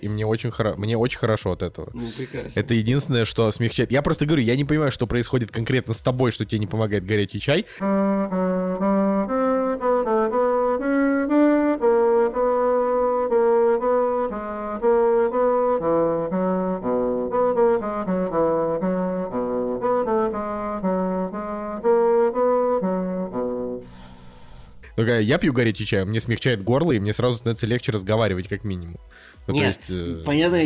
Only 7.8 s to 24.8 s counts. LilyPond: \new Staff \with { instrumentName = "bassoon" } { \time 4/4 \tempo 4 = 120 g4 fis4 g4 c'4 | b8 a8 b4 cis'4 d'4 | ais4 b2 ais4 | b4 gis4 ais4 b4 |
e4 fis4 b,4 b8 ais8 | gis8 fis8 e4 fis4 b,4 | b8 a8 gis4 fis4 gis4 | ais4 b4 fis4 b,4 | }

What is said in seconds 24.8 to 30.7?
Но когда я пью горячий чай, мне смягчает горло, и мне сразу становится легче разговаривать, как минимум. Ну, Нет, есть, э, понятное